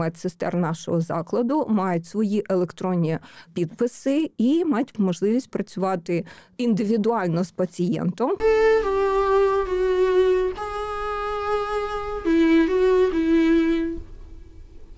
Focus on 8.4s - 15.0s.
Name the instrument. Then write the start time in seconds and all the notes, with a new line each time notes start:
viola
8.40 A4
8.82 G4
9.66 F#4
10.57 G#4
12.25 E4
12.67 F#4
13.12 E4